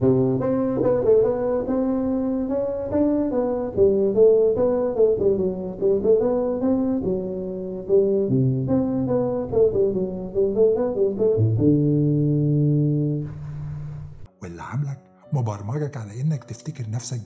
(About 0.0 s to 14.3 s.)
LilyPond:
\new Staff \with { instrumentName = "tuba" } { \time 4/4 \tempo 4 = 145 c4 c'4 b8 a8 b4 | c'2 cis'4 d'4 | b4 g4 a4 b4 | a8 g8 fis4 g8 a8 b4 |
c'4 fis2 g4 | c4 c'4 b4 a8 g8 | fis4 g8 a8 b8 g8 a8 a,8 | d1 | }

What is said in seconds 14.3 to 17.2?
واللي عاملك مبرمجك على إنك تفتكر نفسك